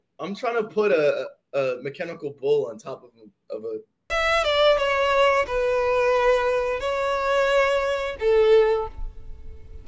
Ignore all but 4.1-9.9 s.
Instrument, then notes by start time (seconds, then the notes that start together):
violin
4.10 E5
4.43 D5
4.77 C#5
5.47 B4
6.80 C#5
8.19 A4